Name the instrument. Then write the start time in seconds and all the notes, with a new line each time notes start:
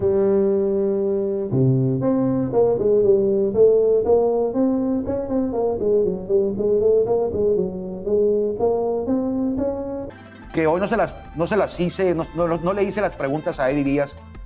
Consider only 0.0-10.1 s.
tuba
0.00 G3
1.51 C3
2.00 C4
2.53 A#3
2.78 G#3
3.03 G3
3.53 A3
4.05 A#3
4.53 C4
5.06 C#4
5.28 C4
5.53 A#3
5.79 G#3
6.04 F#3
6.28 G3
6.57 G#3
6.80 A3
7.06 A#3
7.32 G#3
7.56 F#3
8.05 G#3
8.59 A#3
9.06 C4
9.57 C#4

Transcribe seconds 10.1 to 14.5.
que hoy no se las, no se las hice, no, no, le hice las preguntas a Eddie Díaz